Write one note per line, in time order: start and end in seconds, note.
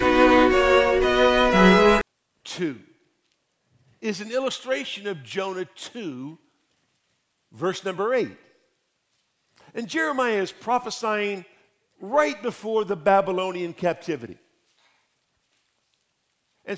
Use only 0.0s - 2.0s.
0.00 0.51 B3
0.00 0.51 D#4
0.00 0.97 F#4
0.00 0.50 B4
0.50 1.01 A#3
0.50 1.51 F#4
0.50 1.01 C#5
1.00 1.52 B3
1.00 2.01 B4
1.00 1.51 D#5
1.51 1.75 F#3
1.51 2.01 G#4
1.51 2.01 E5
1.75 2.01 G#3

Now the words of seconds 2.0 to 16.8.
2 is an illustration of Jonah 2, verse number 8. And Jeremiah is prophesying right before the Babylonian captivity. And